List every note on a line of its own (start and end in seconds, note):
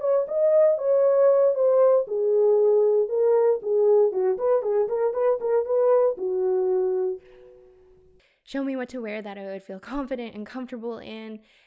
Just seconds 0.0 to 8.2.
0.00 0.26 C#5
0.28 0.78 D#5
0.78 1.54 C#5
1.54 2.05 C5
2.07 3.08 G#4
3.08 3.60 A#4
3.62 4.12 G#4
4.12 4.37 F#4
4.38 4.62 B4
4.62 4.88 G#4
4.88 5.13 A#4
5.13 5.38 B4
5.40 5.65 A#4
5.65 6.16 B4
6.17 7.20 F#4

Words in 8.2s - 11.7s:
show me what to wear that I would feel confident and comfortable in?